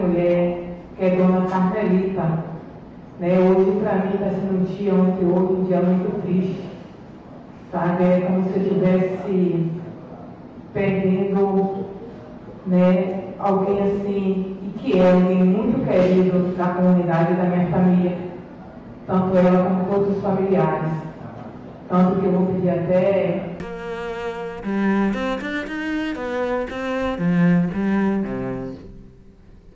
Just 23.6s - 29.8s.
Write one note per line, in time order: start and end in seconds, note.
23.60 24.63 A#3
24.63 25.13 G3
25.13 25.39 C4
25.40 25.66 D4
25.67 26.15 D#4
26.15 26.66 B3
26.70 27.18 C4
27.18 27.69 F3
27.74 28.23 G3
28.23 28.74 C3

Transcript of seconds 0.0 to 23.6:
mulher, que é Dona Carmelita. Né? Hoje, para mim, está sendo um dia, ontem, hoje, um dia muito triste. Sabe? É como se eu estivesse perdendo né, alguém assim, e que é alguém muito querido da comunidade da minha família tanto ela como todos os familiares. Tanto que eu vou pedir até